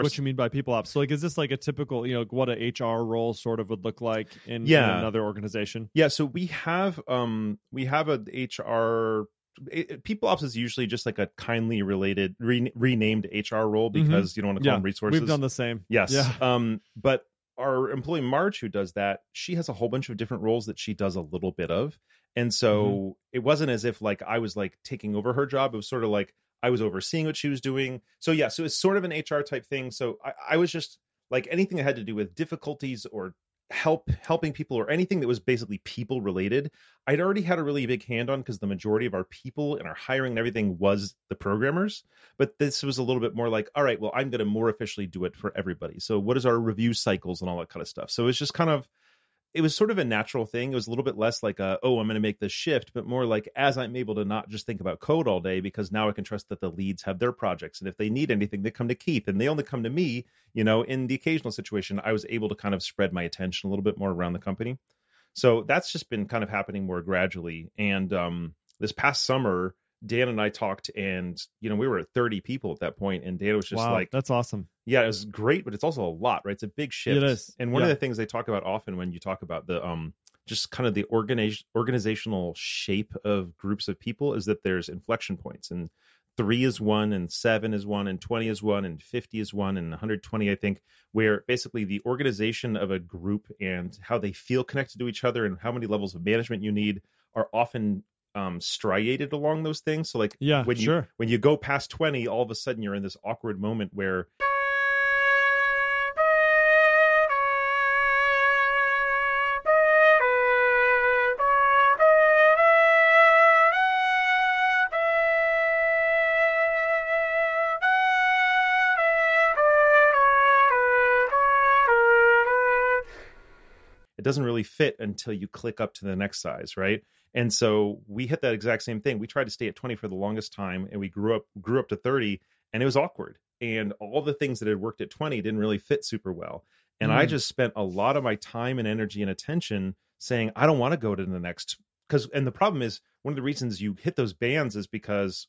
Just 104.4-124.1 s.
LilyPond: \new Staff \with { instrumentName = "trumpet" } { \time 4/4 \tempo 4 = 103 cis''2. dis''4~ | dis''4 cis''2.~ | cis''4 dis''4 b'2 | cis''4 dis''4 e''2 |
fis''2 e''2~ | e''2. fis''4~ | fis''4 e''4 d''4 cis''4 | b'4 cis''4 ais'4 b'4 | }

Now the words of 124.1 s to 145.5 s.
it doesn't really fit until you click up to the next size right and so we hit that exact same thing we tried to stay at 20 for the longest time and we grew up grew up to 30 and it was awkward and all the things that had worked at 20 didn't really fit super well And I Mm. just spent a lot of my time and energy and attention saying, I don't want to go to the next. Because, and the problem is, one of the reasons you hit those bands is because,